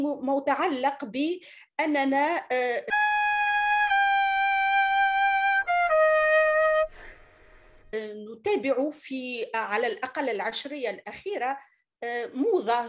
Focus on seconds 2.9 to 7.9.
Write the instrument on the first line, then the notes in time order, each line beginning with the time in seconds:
trumpet
2.90 G#5
3.88 G5
5.66 F5
5.89 D#5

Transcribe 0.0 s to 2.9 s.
متعلق بأننا